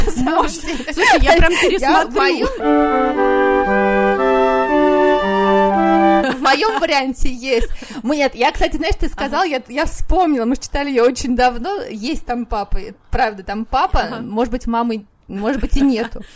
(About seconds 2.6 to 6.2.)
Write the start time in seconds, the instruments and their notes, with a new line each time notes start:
2.60 viola D4, bassoon D4, clarinet A4, flute F#5
2.89 bassoon C4
3.13 bassoon B3, clarinet G4, flute G5
3.65 bassoon G3, viola G4, clarinet B4
4.15 bassoon C4, clarinet E5, flute A5
4.67 bassoon D4, viola F#4, clarinet D5
5.19 bassoon G3, viola G4, flute A#5
5.46 flute A5
5.70 viola E4, clarinet E5, flute G5
5.99 clarinet D5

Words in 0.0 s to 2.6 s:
Может. Слушай, я прям пересмотрю.